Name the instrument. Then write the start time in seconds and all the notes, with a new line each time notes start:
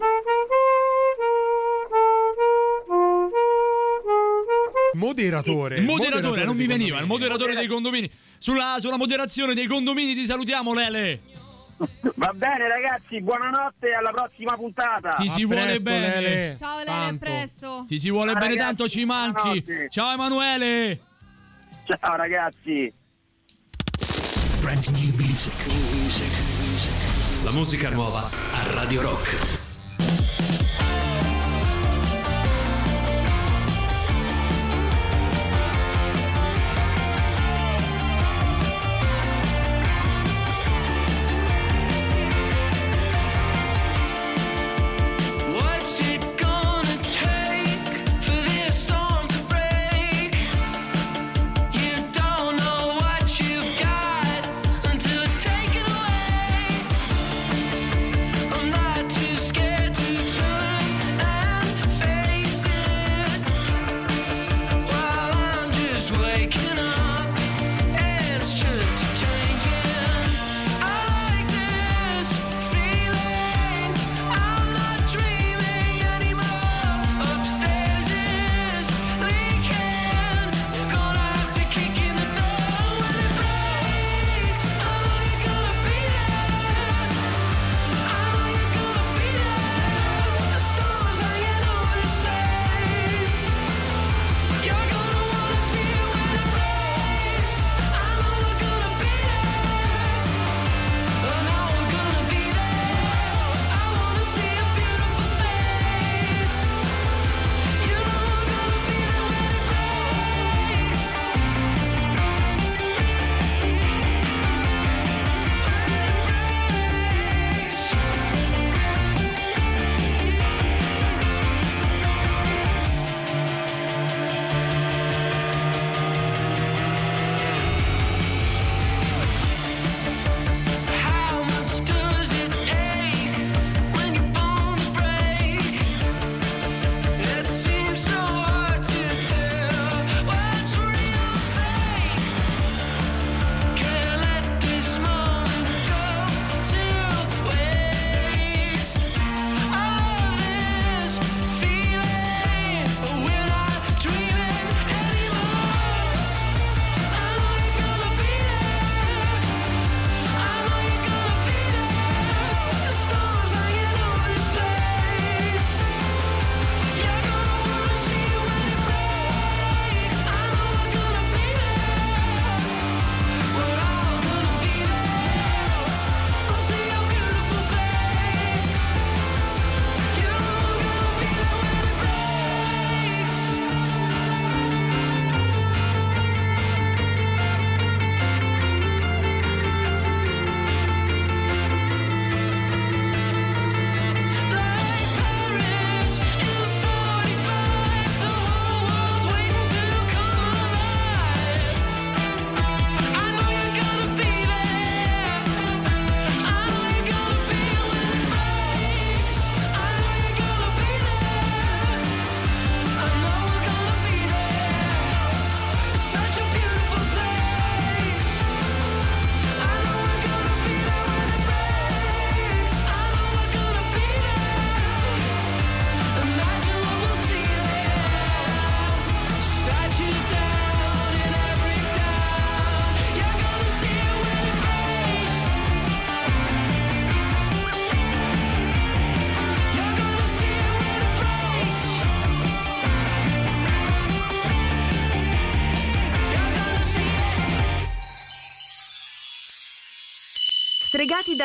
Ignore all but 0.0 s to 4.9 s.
saxophone
0.00 A4
0.24 A#4
0.49 C5
1.17 A#4
1.90 A4
2.35 A#4
2.86 F4
3.31 A#4
4.03 G#4
4.46 A#4
4.73 C5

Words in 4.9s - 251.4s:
moderatore. Il moderatore, non mi dei veniva, il condomini. moderatore dei condomini. Sulla, sulla moderazione dei condomini ti salutiamo, Lele. Va bene ragazzi, buonanotte e alla prossima puntata. Ti si vuole bene. Ciao Lele, a presto. Ti si vuole Ciao, bene ragazzi, tanto, ci manchi. buonanotte. Ciao Emanuele. Ciao ragazzi. Brand new music. La musica nuova a Radio Rock.